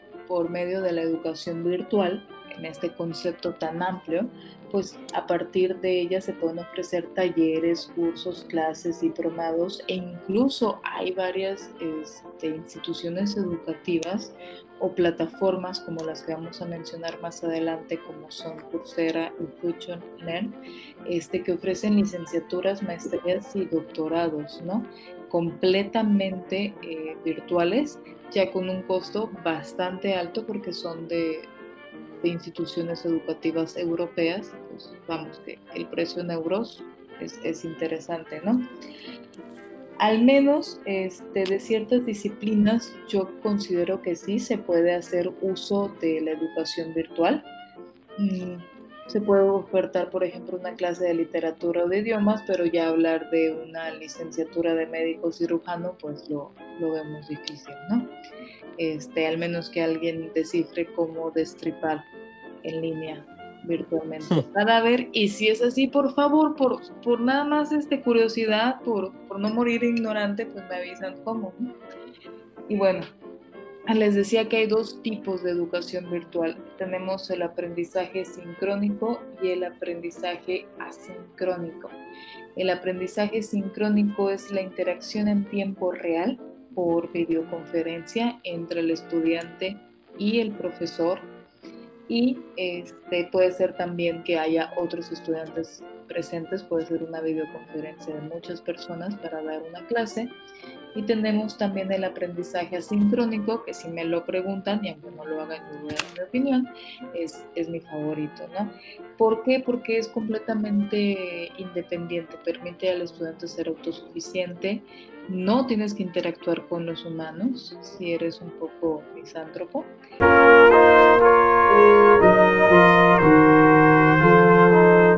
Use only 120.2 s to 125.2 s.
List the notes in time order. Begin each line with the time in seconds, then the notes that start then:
120.20 A#3 C#4 F4 A#4
120.70 D#4 C5
121.20 F4 A#4 C#5
121.69 G#3
122.20 F#3 D#4 D#5
122.68 F3 F4
123.18 D#3 F#4 C5
124.19 F3 F4 A4
124.72 D#4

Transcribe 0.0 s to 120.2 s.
por medio de la educación virtual, en este concepto tan amplio, pues a partir de ella se pueden ofrecer talleres, cursos, clases, diplomados e incluso hay varias este, instituciones educativas o plataformas como las que vamos a mencionar más adelante, como son Coursera y Learn, este, que ofrecen licenciaturas, maestrías y doctorados, ¿no? Completamente eh, virtuales, ya con un costo bastante alto porque son de, de instituciones educativas europeas, pues vamos, que el precio en euros es, es interesante, ¿no? al menos este, de ciertas disciplinas yo considero que sí se puede hacer uso de la educación virtual. Mm, se puede ofertar, por ejemplo, una clase de literatura o de idiomas, pero ya hablar de una licenciatura de médico cirujano, pues lo, lo vemos difícil, ¿no? Este, al menos que alguien descifre cómo destripar en línea virtualmente cadáver y si es así por favor por, por nada más este curiosidad por, por no morir ignorante pues me avisan cómo y bueno les decía que hay dos tipos de educación virtual. Tenemos el aprendizaje sincrónico y el aprendizaje asincrónico. El aprendizaje sincrónico es la interacción en tiempo real por videoconferencia entre el estudiante y el profesor. Y este, puede ser también que haya otros estudiantes presentes, puede ser una videoconferencia de muchas personas para dar una clase. Y tenemos también el aprendizaje asincrónico, que si me lo preguntan, y aunque no lo hagan, yo voy a dar mi opinión, es, es mi favorito, ¿no? ¿Por qué? Porque es completamente independiente, permite al estudiante ser autosuficiente, no tienes que interactuar con los humanos si eres un poco misántropo.